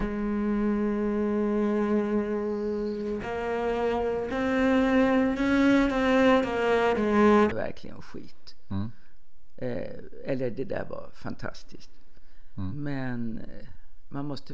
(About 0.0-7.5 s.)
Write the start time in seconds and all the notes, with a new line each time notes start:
0.00 G#3
3.22 A#3
4.31 C4
5.37 C#4
5.90 C4
6.43 A#3
6.96 G#3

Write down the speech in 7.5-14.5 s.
verkligen skit. Mm. Eh, eller det där var fantastiskt. Mm. Men eh, man måste